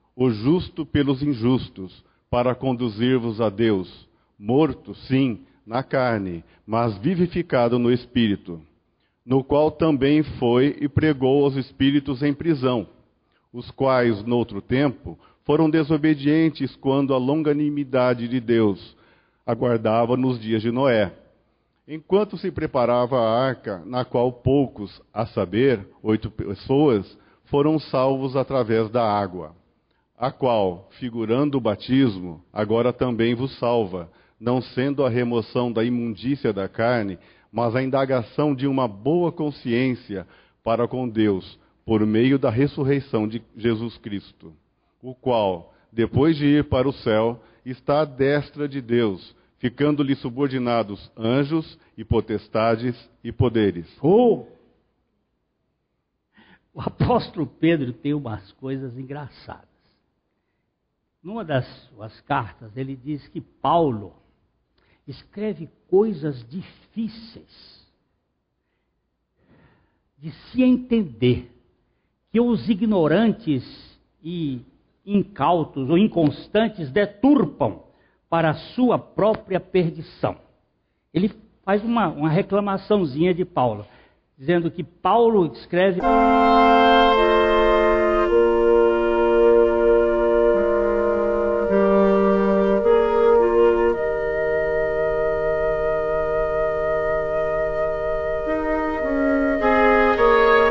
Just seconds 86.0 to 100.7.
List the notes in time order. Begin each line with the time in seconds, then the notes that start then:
86.00 A3 C4 C5 F5
87.15 F4 D#5
88.25 A#3 A#4 D5
90.53 G#3
91.68 G3 G4
92.81 A#3 G#4
93.38 F4
93.92 D#3 G4 D#5
98.45 D#4
99.02 C#4
99.58 C4 G#4
100.16 A#3 C#5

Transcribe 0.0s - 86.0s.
o justo pelos injustos, para conduzir-vos a Deus, morto, sim, na carne, mas vivificado no espírito, no qual também foi e pregou aos espíritos em prisão, os quais, noutro tempo, foram desobedientes quando a longanimidade de Deus aguardava nos dias de Noé. Enquanto se preparava a arca, na qual poucos, a saber, oito pessoas, foram salvos através da água, a qual, figurando o batismo, agora também vos salva, não sendo a remoção da imundícia da carne, mas a indagação de uma boa consciência para com Deus, por meio da ressurreição de Jesus Cristo, o qual, depois de ir para o céu, está à destra de Deus, ficando-lhe subordinados anjos e potestades e poderes. Oh! O apóstolo Pedro tem umas coisas engraçadas. Numa das suas cartas, ele diz que Paulo escreve coisas difíceis de se entender, que os ignorantes e incautos ou inconstantes deturpam para a sua própria perdição. Ele faz uma, uma reclamaçãozinha de Paulo, dizendo que Paulo escreve